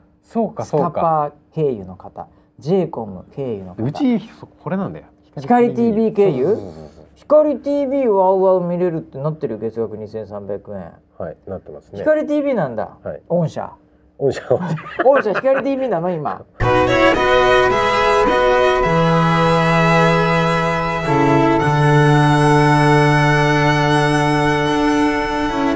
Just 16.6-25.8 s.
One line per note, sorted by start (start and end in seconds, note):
16.60 17.12 B2
16.60 16.87 D#4
16.60 17.14 F#4
16.60 16.87 B4
16.87 17.15 E4
16.87 17.13 C#5
17.13 17.70 B3
17.13 17.71 F#4
17.13 21.03 B4
17.13 17.69 D#5
17.69 18.25 G#3
17.69 18.26 G#4
17.69 18.25 E5
18.27 18.84 B3
18.27 18.83 F#4
18.27 18.82 D#5
18.82 21.05 E3
18.82 21.05 G#4
18.82 21.58 E5
21.04 21.61 C#3
21.04 21.60 E4
21.04 25.75 A4
21.58 24.67 D3
21.58 25.49 D4
21.58 25.75 F#5
24.68 25.50 D4
25.49 25.75 C#4
25.49 25.75 E4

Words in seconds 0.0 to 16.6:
そうかスそうか。カパー経由の方。j コム経由の方。うちそこれなんだよ。光 TV 経由？光 TV ワウワウ見れるってなってる月額2300円、はいなってますね。光 TV なんだ、はい。御社。御社 御社光 TV なの今。